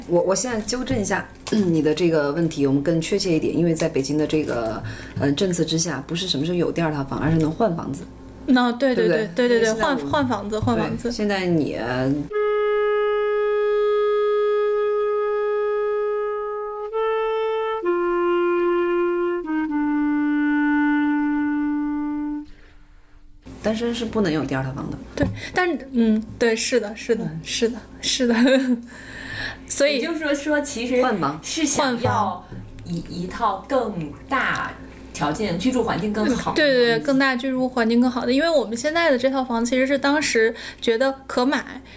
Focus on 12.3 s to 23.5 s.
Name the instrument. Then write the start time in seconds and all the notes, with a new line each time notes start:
clarinet
12.30 G#4
16.90 A4
17.82 F4
19.43 D#4
19.67 D4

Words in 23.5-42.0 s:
单身是不能有第二套房的。对，但嗯，对，是的，是的，是的，是的，所以也就是说，说其实换房是想要一一套更大条件、居住环境更好对对对，更大居住环境更好的，因为我们现在的这套房其实是当时觉得可买，